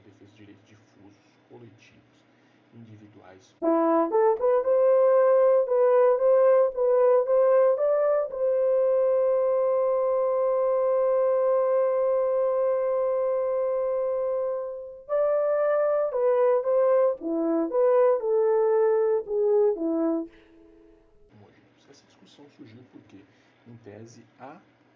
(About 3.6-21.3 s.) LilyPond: \new Staff \with { instrumentName = "horn" } { \time 4/4 \tempo 4 = 115 e'4 a'8 b'8 c''2 | b'4 c''4 b'4 c''4 | d''4 c''2.~ | c''1~ |
c''1~ | c''2 d''2 | b'4 c''4 e'4 b'4 | a'2 gis'4 e'4 | }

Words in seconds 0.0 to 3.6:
defesa de direitos difusos, coletivos, individuais,